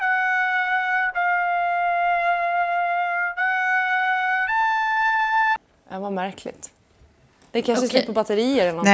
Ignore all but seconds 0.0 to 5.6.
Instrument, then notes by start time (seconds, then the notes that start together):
trumpet
0.00 F#5
1.14 F5
3.36 F#5
4.47 A5